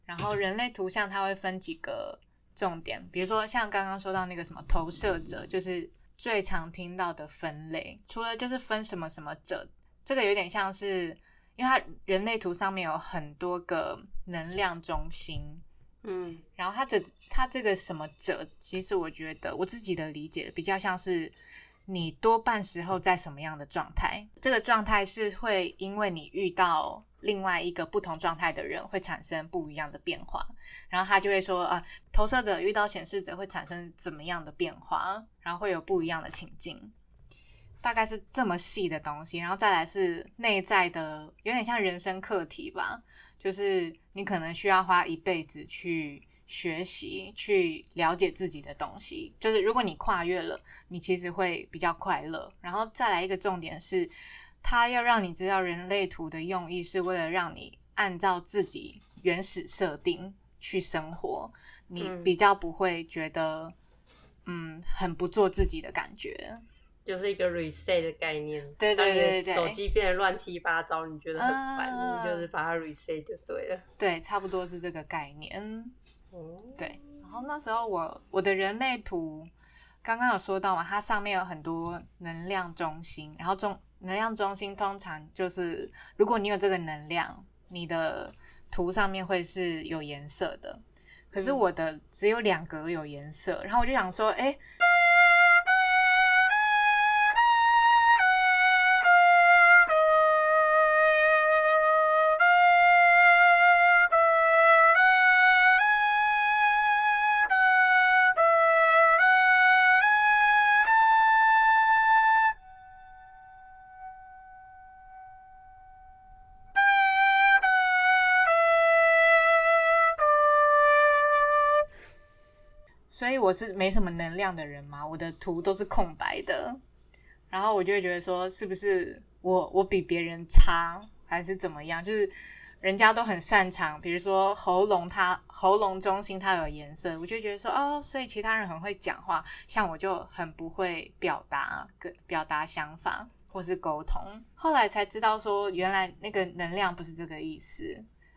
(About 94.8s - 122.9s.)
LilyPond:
\new Staff \with { instrumentName = "trumpet" } { \time 4/4 \tempo 4 = 71 f''4 fis''4 gis''4 ais''4 | fis''4 f''4 dis''2~ | dis''4 f''2 e''4 | fis''4 gis''2 fis''4 |
e''4 fis''4 gis''4 a''4~ | a''4 fis''2.~ | fis''2 g''4 fis''4 | e''2 d''2 | }